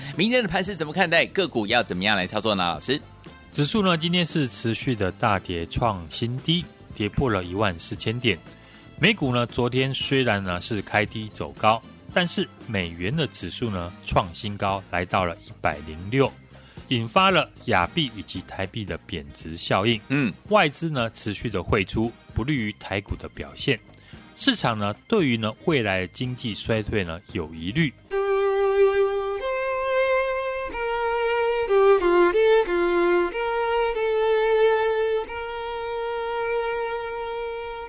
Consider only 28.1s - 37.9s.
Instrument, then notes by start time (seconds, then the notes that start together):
violin
28.10 G4
29.40 C5
30.72 A#4
31.68 G4
32.00 F4
32.32 A4
32.66 F4
33.32 A#4
33.94 A4
35.27 A#4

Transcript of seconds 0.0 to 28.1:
明天的盘势怎么看待？个股要怎么样来操作呢？老师，指数呢今天是持续的大跌，创新低，跌破了一万四千点。美股呢，昨天虽然呢是开低走高，但是美元的指数呢创新高，来到了一百零六，引发了亚币以及台币的贬值效应。嗯，外资呢持续的汇出，不利于台股的表现。市场呢对于呢未来的经济衰退呢有疑虑，